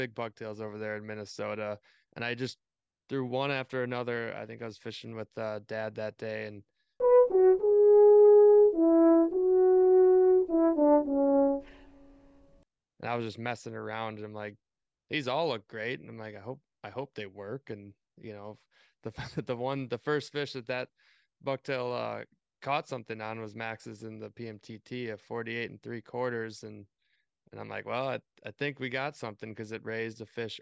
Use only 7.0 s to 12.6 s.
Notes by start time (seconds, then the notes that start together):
7.00 B4
7.30 F#4
7.59 G#4
8.73 E4
9.31 F#4
10.49 E4
10.76 D4
11.04 C#4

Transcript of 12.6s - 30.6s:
and I was just messing around and I'm like these all look great and I'm like I hope I hope they work and you know the the one the first fish that that bucktail uh, caught something on was Max's in the PMTT at 48 and three quarters. And, and I'm like, well, I, I think we got something because it raised a fish